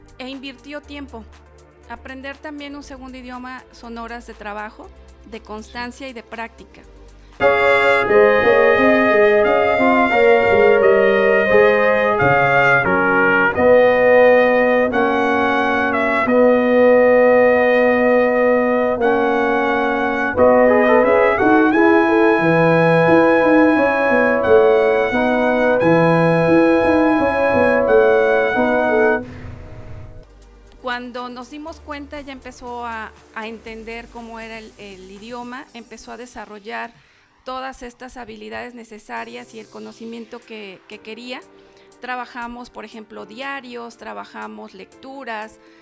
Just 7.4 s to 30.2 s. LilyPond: <<
  \new Staff \with { instrumentName = "trumpet" } { \time 4/4 \tempo 4 = 88 f''4 dis''2 f''4~ | f''4 dis''2 f''4 | ais'4 dis''2 fis''4~ | fis''8 e''8 dis''2.~ |
dis''4 fis''2 dis''4 | e''8 fis''8 gis''2.~ | gis''4 fis''2 gis''4~ | gis''2 fis''2 | }
  \new Staff \with { instrumentName = "horn" } { \time 4/4 cis''4 c''8 cis''8 dis''2 | cis''2 c''4 cis''4 | fis'1~ | fis'1~ |
fis'2. b'4~ | b'8 a'8 gis'8 a'8 b'2 | cis''2 b'2~ | b'4 cis''2 b'8 a'8 | }
  \new Staff \with { instrumentName = "trombone" } { \time 4/4 gis'2.~ gis'8 f'8 | ais'2 gis'2 | cis'4 b2 cis'4~ | cis'4 b2.~ |
b4 cis'2 fis'8 gis'16 a'16 | gis'8 fis'8 e'2.~ | e'2 dis'4 e'4~ | e'2. dis'4 | }
  \new Staff \with { instrumentName = "tuba" } { \time 4/4 cis'4 gis8 ais8 c'8 gis8 cis'8 c'8 | ais8 gis8 g4 gis4 cis4 | fis4 b2 ais4~ | ais4 b2.~ |
b4 ais2 b4 | cis'8 dis'8 e'4 e4 e'8 dis'8 | cis'8 b8 a4 b4 e4 | e'8 dis'8 cis'8 b8 a4 b4 | }
>>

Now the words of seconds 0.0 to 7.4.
e invirtió tiempo. Aprender también un segundo idioma son horas de trabajo, de constancia y de práctica.